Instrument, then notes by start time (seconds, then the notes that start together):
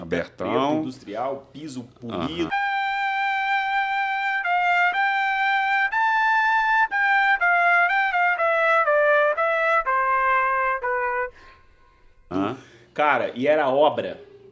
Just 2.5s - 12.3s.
trumpet
2.50 G5
4.44 F5
4.93 G5
5.91 A5
6.90 G5
7.40 F5
7.88 G5
8.12 F5
8.37 E5
8.85 D5
9.36 E5
9.85 C5
10.81 B4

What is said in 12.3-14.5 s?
Aham. Cara, e era obra,